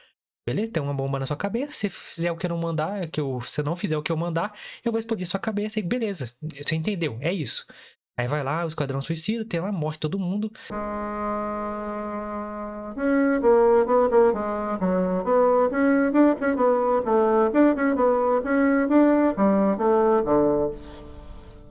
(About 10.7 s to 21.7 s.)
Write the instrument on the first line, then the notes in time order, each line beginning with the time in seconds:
bassoon
10.70 G#3
12.95 C#4
13.41 A#3
13.85 B3
14.10 A#3
14.33 G#3
14.80 F#3
15.24 B3
15.71 C#4
16.12 D4
16.40 C#4
16.56 B3
17.05 A3
17.53 D4
17.75 C#4
17.95 B3
18.44 C#4
18.88 D4
19.37 G3
19.77 A3
20.25 D3